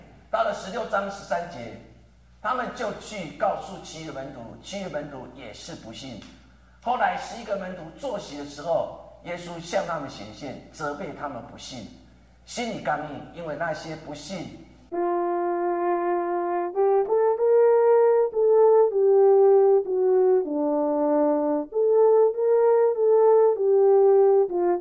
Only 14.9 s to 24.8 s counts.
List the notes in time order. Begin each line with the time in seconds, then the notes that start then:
14.92 F4
16.74 G4
17.08 A4
17.37 A#4
18.32 A4
18.91 G4
19.85 F#4
20.44 D4
21.72 A4
22.33 A#4
22.95 A4
23.55 G4
24.49 F4